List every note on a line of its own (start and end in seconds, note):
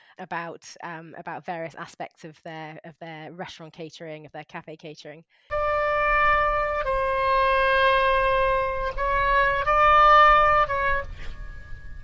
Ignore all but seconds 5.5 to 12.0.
5.50 6.84 D5
6.84 8.91 C5
8.96 9.65 C#5
9.65 10.67 D5
10.67 11.02 C#5